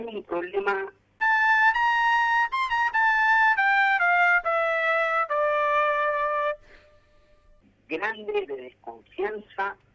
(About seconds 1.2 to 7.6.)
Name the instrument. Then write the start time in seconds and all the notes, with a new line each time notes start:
trumpet
1.20 A5
1.73 A#5
2.51 C6
2.70 A#5
2.92 A5
3.56 G5
3.99 F5
4.44 E5
5.29 D5